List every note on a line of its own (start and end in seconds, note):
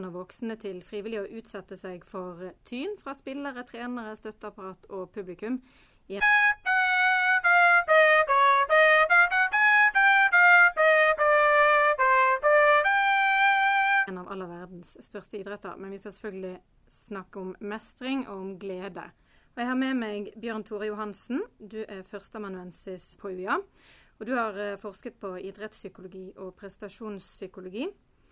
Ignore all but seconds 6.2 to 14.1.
6.20 6.57 G#5
6.65 7.43 F#5
7.43 7.84 F5
7.87 8.27 D#5
8.27 8.68 C#5
8.69 9.09 D#5
9.09 9.30 F5
9.30 9.51 F#5
9.51 9.93 G#5
9.94 10.31 G5
10.31 10.73 F5
10.76 11.17 D#5
11.17 11.98 D5
11.98 12.39 C5
12.43 12.84 D5
12.84 14.07 G5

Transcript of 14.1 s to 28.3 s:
en av aller verdens største idretter. Men vi skal selvfølgelig snakke om mestring og om glede. Jeg har med meg Bjørn Tore Johansen. Du er førsteamanuensis på UiA. Og du har eh, forsket på idrettspsykologi og prestasjonspsykologi.